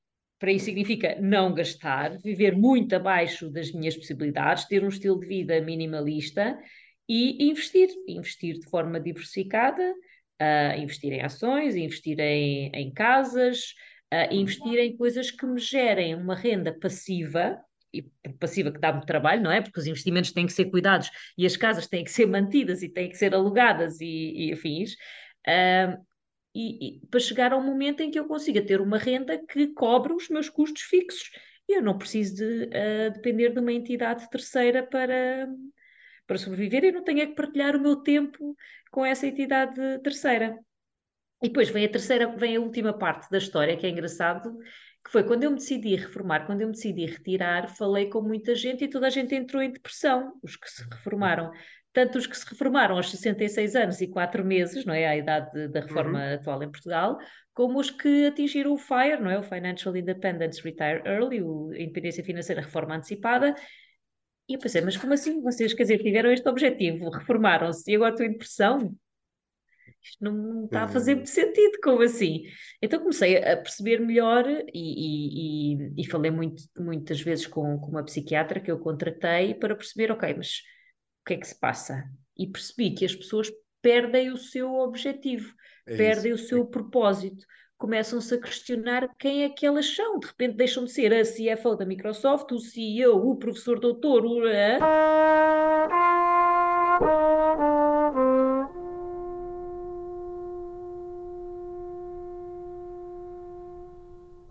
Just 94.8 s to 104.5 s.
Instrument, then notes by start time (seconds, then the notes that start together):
trombone
94.80 D#4
95.90 F4
97.02 D#4
97.57 D4
98.12 C4
98.67 F4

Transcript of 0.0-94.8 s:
para isso significa não gastar, viver muito abaixo das minhas possibilidades, ter um estilo de vida minimalista e investir, investir de forma diversificada, uh, investir em ações, investir em, em casas, uh, investir em coisas que me gerem uma renda passiva, e passiva que dá muito trabalho, não é? Porque os investimentos têm que ser cuidados e as casas têm que ser mantidas e têm que ser alugadas e, e afins. Uh, e, e, para chegar ao momento em que eu consiga ter uma renda que cobre os meus custos fixos. Eu não preciso de uh, depender de uma entidade terceira para, para sobreviver e não tenho que partilhar o meu tempo com essa entidade terceira. E depois vem a terceira, vem a última parte da história, que é engraçado, que foi quando eu me decidi reformar, quando eu me decidi retirar, falei com muita gente e toda a gente entrou em depressão, os que se reformaram tanto os que se reformaram aos 66 anos e 4 meses, não é, a idade de, da reforma uhum. atual em Portugal, como os que atingiram o FIRE, não é, o Financial Independence Retire Early, o Independência Financeira Reforma Antecipada, e eu pensei, mas como assim? Vocês, quer dizer, tiveram este objetivo, reformaram-se e agora estou em depressão? Isto não, não está a fazer muito sentido, como assim? Então comecei a perceber melhor e, e, e, e falei muito, muitas vezes com, com uma psiquiatra que eu contratei para perceber, ok, mas que é que se passa? E percebi que as pessoas perdem o seu objetivo, é perdem isso. o seu propósito, começam-se a questionar quem é que elas são. De repente deixam de ser a CFO da Microsoft, o CEO, o professor doutor, o...